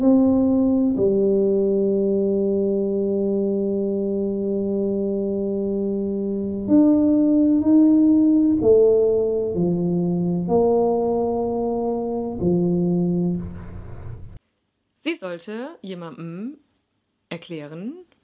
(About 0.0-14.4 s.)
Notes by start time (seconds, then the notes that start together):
0.00 C4
0.97 G3
6.68 D4
7.61 D#4
8.61 A3
9.55 F3
10.48 A#3
12.40 F3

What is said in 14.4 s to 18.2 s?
Sie sollte jemandem erklären,